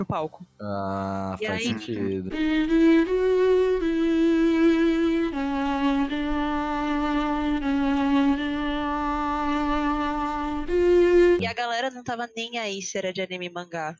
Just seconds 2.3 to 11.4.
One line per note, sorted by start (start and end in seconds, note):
2.32 2.68 D#4
2.68 3.06 E4
3.06 3.80 F#4
3.80 5.32 E4
5.32 6.08 C#4
6.09 7.61 D4
7.61 8.37 C#4
8.37 10.65 D4
10.68 11.39 F4